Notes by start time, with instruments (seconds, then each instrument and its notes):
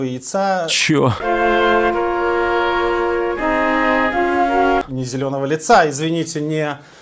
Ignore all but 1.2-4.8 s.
1.20 cello A3, saxophone F4, oboe C5, flute F5
1.93 cello A#3, oboe A#4, flute C#5
3.35 cello C4, saxophone D#4, oboe G#4, flute D#5
4.11 cello C#4, saxophone F4, flute F5
4.48 saxophone F#4, oboe A#4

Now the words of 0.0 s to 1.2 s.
яйца, Чё?